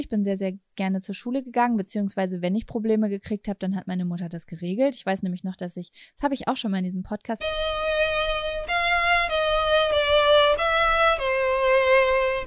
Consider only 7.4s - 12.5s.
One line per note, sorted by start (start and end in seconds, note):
7.40 8.67 D#5
8.68 9.29 F5
9.29 9.92 D#5
9.92 10.55 D5
10.58 11.18 E5
11.18 12.44 C5